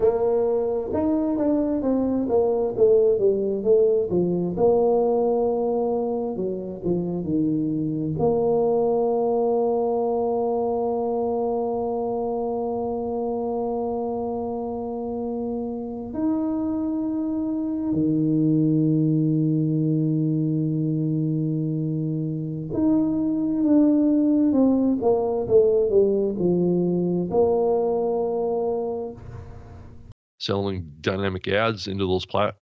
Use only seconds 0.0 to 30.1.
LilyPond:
\new Staff \with { instrumentName = "tuba" } { \time 4/4 \tempo 4 = 66 ais4 dis'8 d'8 c'8 ais8 a8 g8 | a8 f8 ais2 fis8 f8 | dis4 ais2.~ | ais1~ |
ais4.~ ais16 dis'2 dis16~ | dis1~ | dis4 dis'4 d'4 c'8 ais8 | a8 g8 f4 ais2 | }